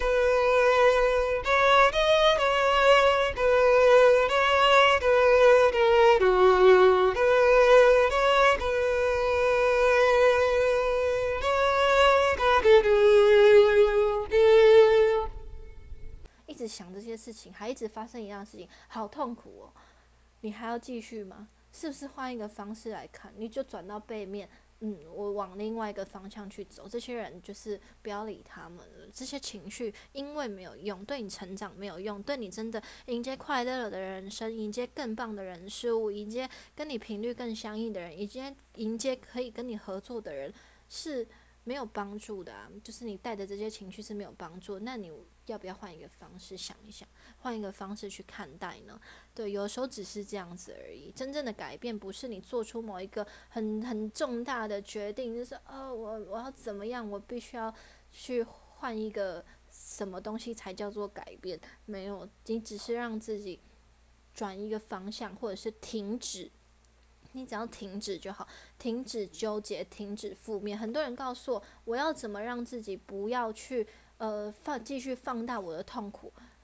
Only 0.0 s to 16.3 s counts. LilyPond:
\new Staff \with { instrumentName = "violin" } { \time 4/4 \tempo 4 = 126 b'2. cis''4 | dis''4 cis''2 b'4~ | b'4 cis''4. b'4. | ais'4 fis'2 b'4~ |
b'4 cis''4 b'2~ | b'1 | cis''2 b'8 a'8 gis'4~ | gis'2 a'2 | }